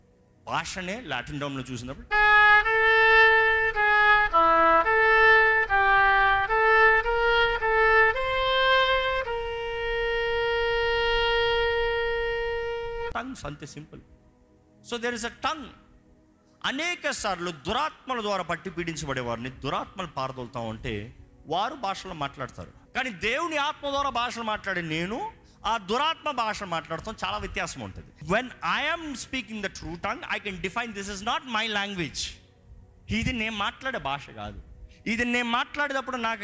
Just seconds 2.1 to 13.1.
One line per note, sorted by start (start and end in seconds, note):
2.10 2.64 G#4
2.64 3.74 A4
3.74 4.29 G#4
4.32 4.84 E4
4.84 5.67 A4
5.68 6.48 G4
6.48 7.03 A4
7.03 7.58 A#4
7.60 8.14 A4
8.14 9.24 C5
9.25 13.11 A#4